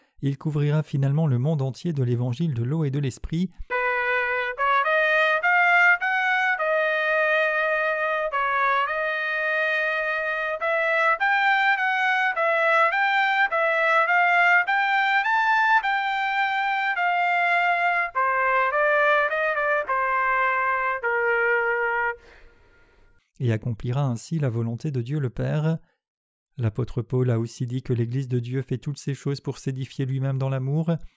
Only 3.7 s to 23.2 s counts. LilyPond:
\new Staff \with { instrumentName = "trumpet" } { \time 4/4 \tempo 4 = 104 b'4. cis''8 dis''4 f''4 | fis''4 dis''2. | cis''4 dis''2. | e''4 g''4 fis''4 e''4 |
g''4 e''4 f''4 g''4 | a''4 g''2 f''4~ | f''4 c''4 d''4 dis''8 d''8 | c''2 ais'2 | }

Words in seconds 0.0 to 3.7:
il couvrira finalement le monde entier de l'évangile de l'eau et de l'esprit,